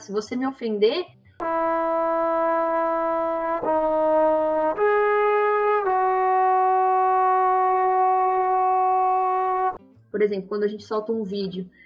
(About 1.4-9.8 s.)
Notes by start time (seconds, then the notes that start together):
1.40 E4
3.64 D#4
4.76 G#4
5.84 F#4